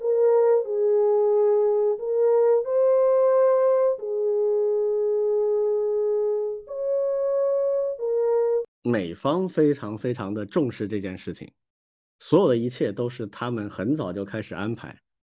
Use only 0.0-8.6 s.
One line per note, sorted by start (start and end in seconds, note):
0.00 0.65 A#4
0.65 1.98 G#4
1.98 2.65 A#4
2.65 3.98 C5
3.98 6.65 G#4
6.67 7.98 C#5
7.98 8.65 A#4